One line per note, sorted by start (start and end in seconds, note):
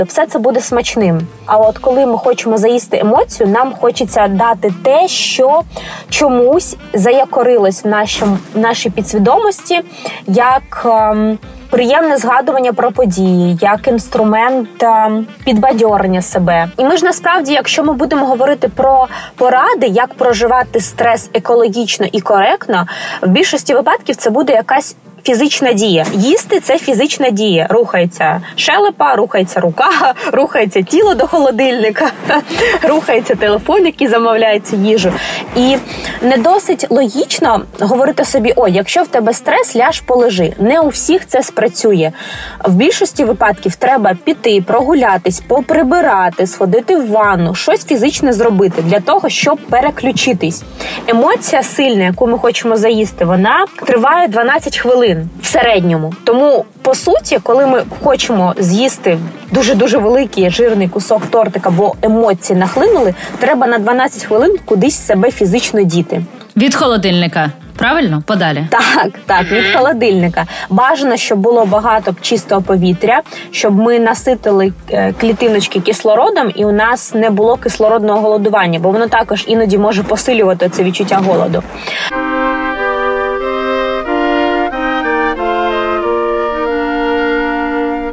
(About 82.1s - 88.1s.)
82.10 82.76 C4
82.10 82.75 D#4
82.10 83.40 G4
82.10 82.73 C5
82.73 83.39 B3
82.73 84.05 G4
82.73 83.38 D5
83.39 84.04 C4
83.39 84.03 C5
83.39 84.05 D#5
84.03 84.70 D4
84.03 84.70 F4
84.03 84.69 A#4
84.03 84.70 F5
84.70 85.03 C4
84.70 85.35 D#4
84.70 85.03 D#5
84.70 85.35 G5
85.03 85.35 A#3
85.03 85.35 D5
85.35 86.01 A3
85.35 86.49 F4
85.35 86.00 C5
85.35 85.70 F5
85.70 86.01 D#5
86.01 88.13 A#3
86.01 88.13 A#4
86.01 86.65 D5
86.50 86.67 D#4
86.65 88.13 D4
86.65 88.12 F5